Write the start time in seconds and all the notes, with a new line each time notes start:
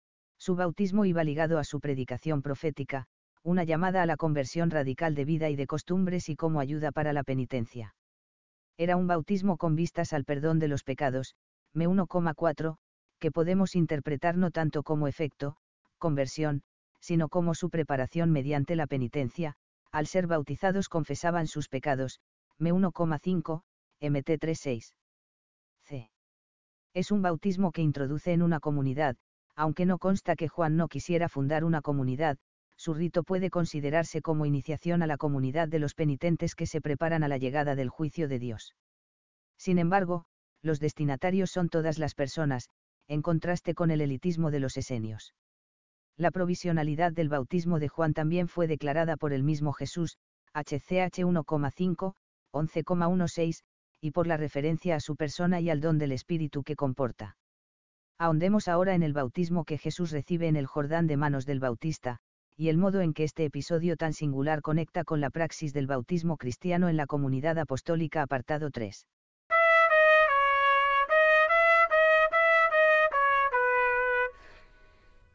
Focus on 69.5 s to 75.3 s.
69.50 E5
69.89 D#5
70.27 C#5
71.08 D#5
71.48 E5
71.90 D#5
72.31 E5
72.70 D#5
73.12 C#5
73.51 B4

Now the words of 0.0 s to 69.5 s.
Su bautismo iba ligado a su predicación profética, una llamada a la conversión radical de vida y de costumbres y como ayuda para la penitencia. Era un bautismo con vistas al perdón de los pecados, M 1,4, que podemos interpretar no tanto como efecto, conversión, sino como su preparación mediante la penitencia, al ser bautizados confesaban sus pecados, M 1,5, MT 3,6. C. Es un bautismo que introduce en una comunidad, aunque no consta que Juan no quisiera fundar una comunidad, su rito puede considerarse como iniciación a la comunidad de los penitentes que se preparan a la llegada del juicio de Dios. Sin embargo, los destinatarios son todas las personas, en contraste con el elitismo de los esenios. La provisionalidad del bautismo de Juan también fue declarada por el mismo Jesús, HCH 1,5, 11,16, y por la referencia a su persona y al don del Espíritu que comporta. Ahondemos ahora en el bautismo que Jesús recibe en el Jordán de manos del Bautista, y el modo en que este episodio tan singular conecta con la praxis del bautismo cristiano en la comunidad apostólica apartado 3.